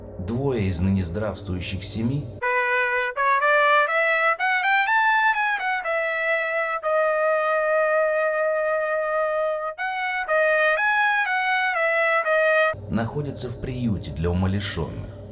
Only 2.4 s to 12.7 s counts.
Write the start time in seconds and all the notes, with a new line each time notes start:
2.41 B4
3.16 C#5
3.40 D5
3.87 E5
4.38 F#5
4.63 G5
4.86 A5
5.34 G#5
5.59 F#5
5.84 E5
6.82 D#5
9.77 F#5
10.27 D#5
10.77 G#5
11.25 F#5
11.74 E5
12.24 D#5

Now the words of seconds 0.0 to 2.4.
«Двое из ныне здравствующих семи